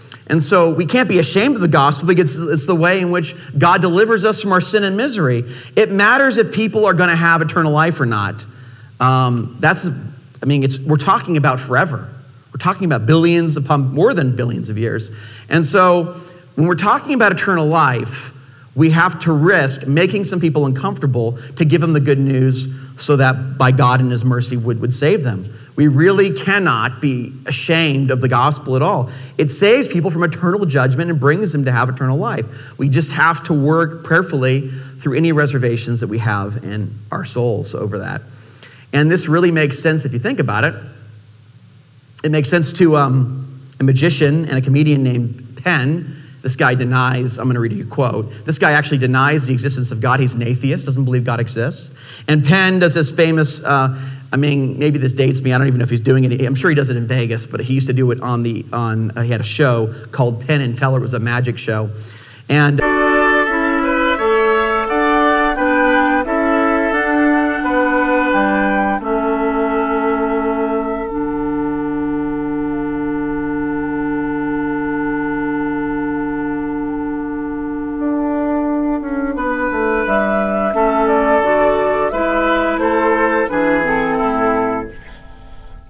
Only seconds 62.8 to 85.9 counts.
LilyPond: <<
  \new Staff \with { instrumentName = "flute" } { \time 4/4 \tempo 4 = 87 d''4 e''2 fis''4 | g''4 e''4 fis''2 | g''4 e''2. | fis''1~ |
fis''1~ | fis''1~ | fis''4 e''4. d''4. | e''4 c''4 b'8 a'4. | }
  \new Staff \with { instrumentName = "oboe" } { \time 4/4 a'4. b'8 cis''4 d''4 | b'4 a'2 b'4~ | b'4 a'2.~ | a'1~ |
a'1~ | a'1 | b'2 a'2 | b'4 a'4 gis'4 e'4 | }
  \new Staff \with { instrumentName = "clarinet" } { \time 4/4 fis'4 e'4 a'2 | d'4 e'4 d'2~ | d'4 cis'2. | d'1~ |
d'1~ | d'1~ | d'2 cis'4 fis'4 | e'2 d'8 c'4. | }
  \new Staff \with { instrumentName = "bassoon" } { \time 4/4 d'4 cis'4 a4 d'4 | b4 cis'4 d'4 b4 | g4 a2. | d1~ |
d1~ | d2 d'4. cis'8 | b8 a8 g4 a4 d4 | gis4 a4 e4 a,4 | }
>>